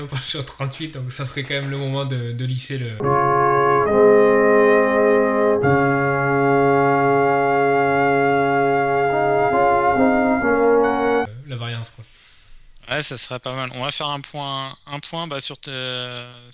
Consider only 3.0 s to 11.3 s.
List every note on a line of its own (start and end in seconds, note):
3.00 3.86 C#3
3.00 3.89 F4
3.00 10.39 G#4
3.00 3.85 C#5
3.85 5.60 G#3
3.85 5.61 C4
3.85 5.59 D#5
5.61 9.51 C#3
5.61 9.09 C#4
5.61 10.82 F5
9.11 9.52 D#4
9.51 9.94 C#4
9.51 9.95 F4
9.96 10.39 C4
9.96 10.40 D#4
10.40 11.25 A#3
10.40 11.25 C#4
10.40 11.25 A#4
10.82 11.25 F#5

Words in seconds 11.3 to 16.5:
la variance. Quoi. Ouais, ça serait pas mal. On va faire un point, un point bah, sur, tes,